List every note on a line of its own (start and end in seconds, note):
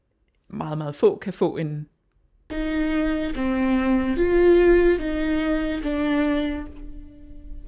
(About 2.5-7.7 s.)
2.50 3.33 D#4
3.35 4.16 C4
4.16 4.98 F4
4.98 5.81 D#4
5.82 6.66 D4